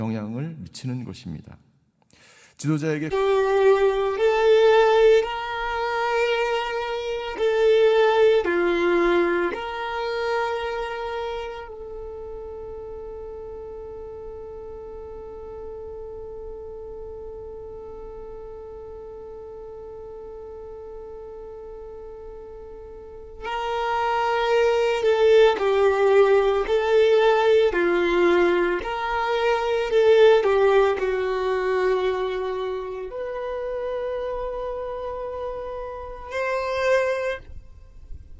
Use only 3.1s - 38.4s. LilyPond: \new Staff \with { instrumentName = "violin" } { \time 4/4 \tempo 4 = 56 g'4 a'4 ais'2 | a'4 f'4 ais'2 | a'1~ | a'1~ |
a'2. ais'4~ | ais'8 a'8 g'4 a'4 f'4 | ais'4 a'8 g'8 fis'2 | b'2. c''4 | }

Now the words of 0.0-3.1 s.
영향을 미치는 것입니다. 지도자에게